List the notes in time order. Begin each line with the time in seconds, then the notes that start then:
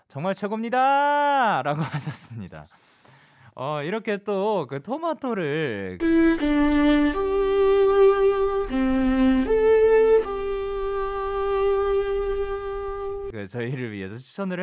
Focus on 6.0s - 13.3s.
6.00 E4
6.39 D4
7.13 G4
8.69 C4
9.45 A4
10.24 G4